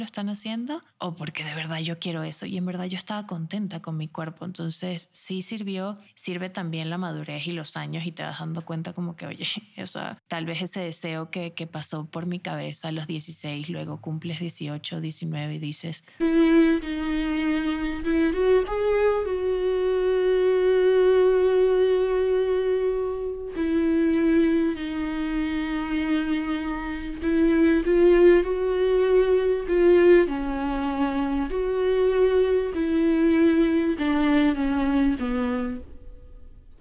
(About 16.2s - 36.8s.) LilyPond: \new Staff \with { instrumentName = "viola" } { \time 4/4 \tempo 4 = 98 e'4 dis'2 e'8 fis'8 | gis'4 fis'2.~ | fis'1 | e'2 dis'2~ |
dis'2 e'4 f'4 | fis'2 f'4 cis'4~ | cis'4 fis'2 e'4~ | e'4 d'4 cis'4 b4 | }